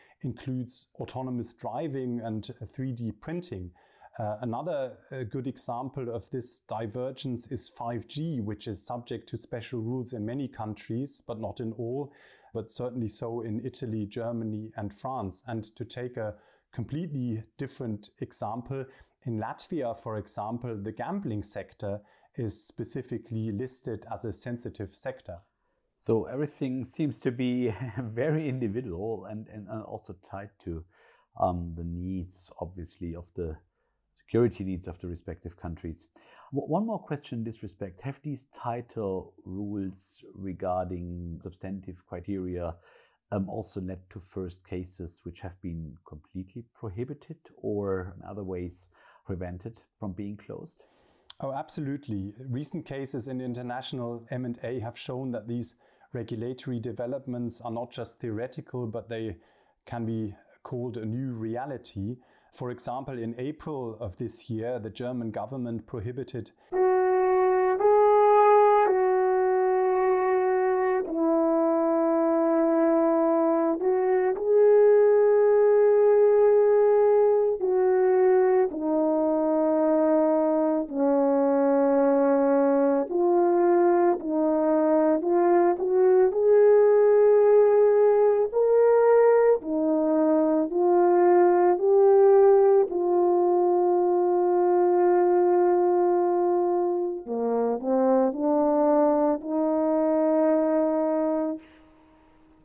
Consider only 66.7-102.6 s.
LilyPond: \new Staff \with { instrumentName = "horn" } { \time 4/4 \tempo 4 = 55 fis'4 gis'4 fis'2 | e'2~ e'8 fis'8 gis'4~ | gis'2 fis'4 dis'4~ | dis'4 cis'2 f'4 |
dis'4 f'8 fis'8 gis'2 | ais'4 dis'4 f'4 g'4 | f'1 | ais8 c'8 d'4 dis'2 | }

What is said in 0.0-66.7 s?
includes autonomous driving and 3D printing. Uh, another uh, good example of this divergence is 5G, which is subject to special rules in many countries, but not in all, but certainly so in Italy, Germany, and France. And to take a completely different example. In Latvia, for example, the gambling sector is specifically listed as a sensitive sector. So everything seems to be very individual and, and also tied to um, the needs, obviously, of the security needs of the respective countries. One more question in this respect Have these tighter rules regarding substantive criteria um, also led to first cases which have been completely prohibited or in other ways prevented from being closed? Oh, absolutely. Recent cases in international M&A have shown that these regulatory developments are not just theoretical, but they can be called a new reality. For example, in April of this year, the German government prohibited